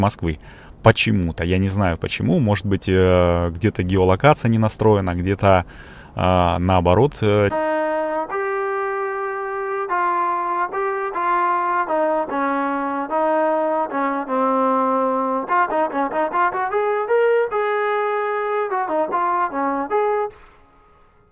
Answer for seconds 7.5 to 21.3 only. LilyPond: \new Staff \with { instrumentName = "trombone" } { \time 4/4 \tempo 4 = 150 dis'2 g'2~ | g'2 f'2 | g'4 f'2 dis'4 | cis'2 dis'2 |
cis'4 c'2. | f'8 dis'8 cis'8 dis'8 f'8 fis'8 gis'4 | ais'4 gis'2. | fis'8 dis'8 f'4 cis'4 gis'4 | }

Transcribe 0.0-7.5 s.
Москвы. Почему-то, я не знаю почему, может быть, э, где-то геолокация не настроена, где-то а, наоборот, э,